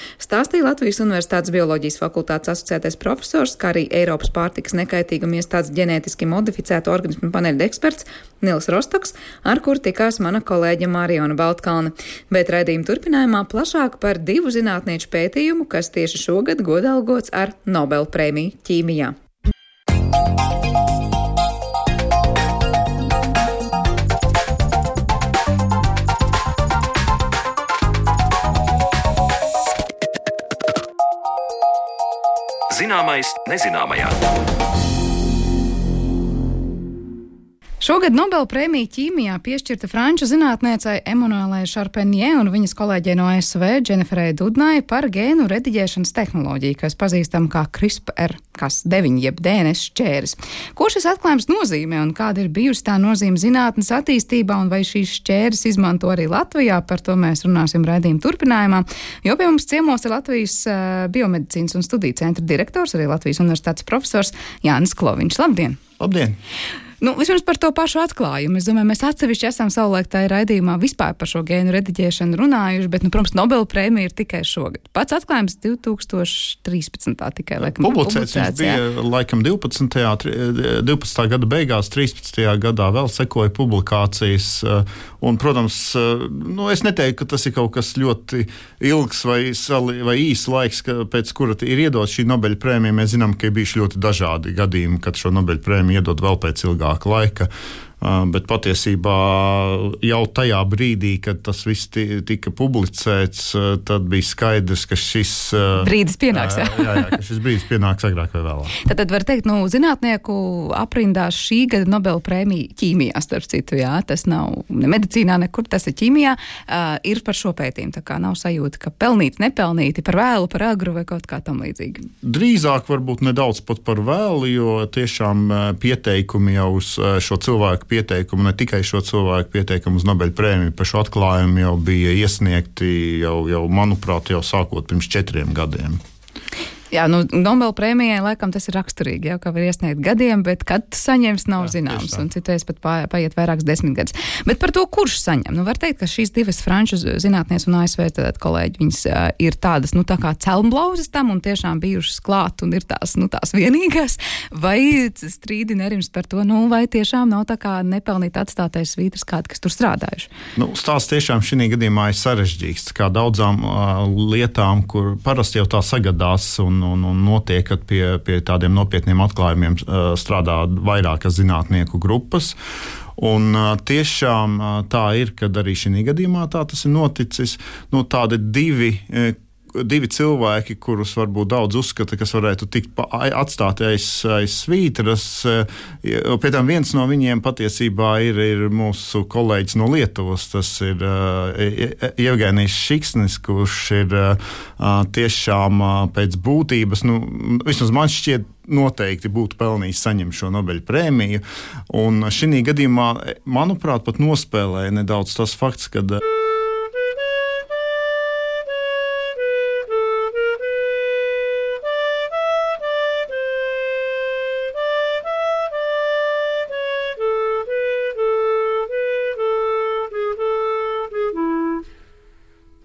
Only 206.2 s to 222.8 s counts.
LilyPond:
\new Staff \with { instrumentName = "clarinet" } { \time 4/4 \tempo 4 = 123 a'4. b'8 cis''4 d''4~ | d''4 cis''4. b'4 a'8~ | a'8 ais'8 b'2~ b'8 d''8~ | d''8 e''4 d''4 c''4.~ |
c''4. d''4 e''4 d''8~ | d''4. cis''4 a'4 b'8~ | b'8 a'4. b'4 a'4~ | a'8 gis'8 a'4. gis'8 e'4 | }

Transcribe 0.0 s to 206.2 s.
stāstīja Latvijas Universitātes bioloģijas fakultātes asociētais profesors, kā arī Eiropas pārtikas nekaitīguma iestādes ģenētiski modificēto organismu paneļa eksperts Nils Rostoks, ar kur tikās mana kolēģe Mariona Baltkalne. Bet raidījuma turpinājumā plašāk par divu zinātnieču pētījumu, kas tieši šogad godalgots ar Nobel prēmiju ķīmijā. Zināmais nezināmajā. Šogad Nobela prēmija ķīmijā piešķirta franču zinātniecei Emanuēlai Šarpenjē un viņas kolēģei no ASV Dženiferai Dudnai par gēnu rediģēšanas tehnoloģiju, kas pazīstam kā CRISPR-Cas9 jeb DNS šķēres. Ko šis atklājums nozīmē un kāda ir bijusi tā nozīme zinātnes attīstībā un vai šīs šķēres izmanto arī Latvijā, par to mēs runāsim raidījuma turpinājumā, jo pie mums ciemos ir Latvijas uh, biomedicīnas un studiju centra direktors, arī Latvijas universitātes profesors Jānis Kloviņš. Labdien! Labdien! Nu, vispirms par to pašu atklājumu. Es domāju, mēs atsevišķi esam savulaik tajā raidījumā vispār par šo gēnu rediģēšanu runājuši, bet, nu, protams, Nobela prēmija ir tikai šogad. Pats atklājums 2013. tikai laikam. Publicēts viņš bija jā. laikam 12. 12. gada beigās, 13. gadā vēl sekoja publikācijas. Un, protams, nu, es neteiktu, ka tas ir kaut kas ļoti ilgs vai, vai īss laiks, pēc kura ir iedot šī Nobela prēmija. Mēs zinām, ka ir bijuši ļoti dažādi gadījumi, kad šo Nobela prēmiju iedod vēl pēc ilgāka laika. Bet patiesībā jau tajā brīdī, kad tas viss tika publicēts, tad bija skaidrs, ka šis brīdis pienāks. Jā, jā, jā ka šis brīdis pienāks agrāk vai vēlāk. Tad, tad var teikt, nu, zinātnieku aprindās šī gada Nobela prēmija ķīmijā, starp citu, jā, tas nav ne medicīnā, nekur tas ir ķīmijā, ir par šo pētījumu. Tā kā nav sajūta, ka pelnīti, nepelnīti, par vēlu, par agru vai kaut kā tam līdzīgi. Drīzāk varbūt nedaudz pat par vēlu, jo tiešām pieteikumi jau uz šo cilvēku pieteikumu, ne tikai šo cilvēku pieteikumu uz Nobel prēmiju par šo atklājumu jau bija iesniegti jau, jau manuprāt, jau sākot pirms četriem gadiem. Jā, nu, Nobela prēmijai laikam tas ir raksturīgi, jau kā var iesniegt gadiem, bet kad saņems, nav Jā, zināms. Un citreiz pat paiet vairākas desmitgadus. Bet par to, kurš saņem, nu, var teikt, ka šīs divas franču zinātnēs un ASV kolēģi, viņas uh, ir tādas, nu, tā kā celmblauzes tam un tiešām bijušas klāt un ir tās, nu, tās vienīgās. Vai strīdi nerims par to, nu, vai tiešām nav tā kā nepelnīt atstātais svītras kādi, kas tur strādājuši? Nu, stāsts tiešām šī gadījumā ir sarežģīts, kā daudzām uh, lietām, kur parasti jau tā sagadās. Un, un, un notiek, ka pie, pie tādiem nopietniem atklājumiem strādā vairākas zinātnieku grupas. Un, tiešām tā ir, kad arī šī gadījumā tā tas ir noticis. Nu, tādi divi divi cilvēki, kurus varbūt daudz uzskata, kas varētu tikt atstāti aiz, aiz svītras. Pēc tam viens no viņiem patiesībā ir, ir mūsu kolēģis no Lietuvas. Tas ir Jevgenijs Šiksnis, kurš ir tiešām pēc būtības, nu, vismaz man šķiet, noteikti būtu pelnījis saņemt šo Nobel prēmiju. Un šī gadījumā, manuprāt, pat nospēlēja nedaudz tas fakts, ka,